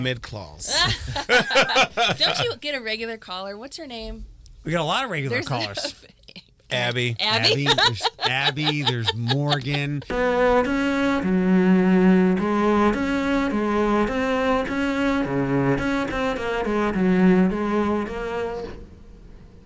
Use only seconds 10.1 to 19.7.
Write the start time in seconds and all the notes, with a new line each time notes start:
10.10 B3
10.65 C#4
11.22 F#3
12.39 G#3
12.94 C#4
13.51 G#3
14.08 C4
14.68 C#4
15.25 C#3
15.78 C#4
16.11 C4
16.36 A#3
16.65 G#3
16.94 F#3
17.50 G#3
18.06 A#3